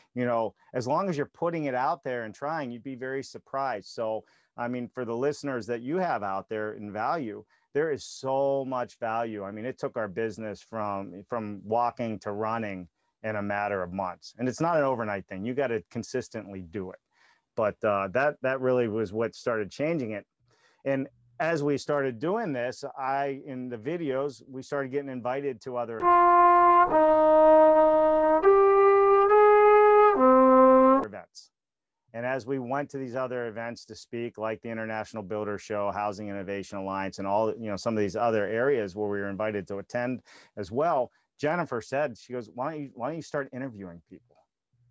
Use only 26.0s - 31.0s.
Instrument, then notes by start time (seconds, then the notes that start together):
trombone
26.00 F4
26.91 D#4
28.42 G4
29.28 G#4
30.15 C4